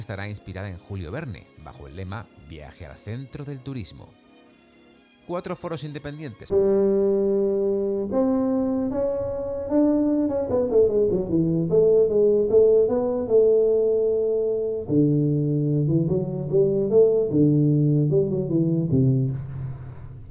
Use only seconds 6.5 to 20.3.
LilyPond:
\new Staff \with { instrumentName = "tuba" } { \time 4/4 \tempo 4 = 150 g1 | c'2 cis'2 | d'4. cis'8 b8 a8 gis8 fis8 | e4 a4 gis4 a4 |
b4 a2.~ | a4 d2~ d8 e8 | fis4 g4 a4 d4~ | d4 g8 fis8 e4 c4 | }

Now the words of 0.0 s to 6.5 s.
estará inspirada en Julio Verne, bajo el lema Viaje al centro del turismo. Cuatro foros independientes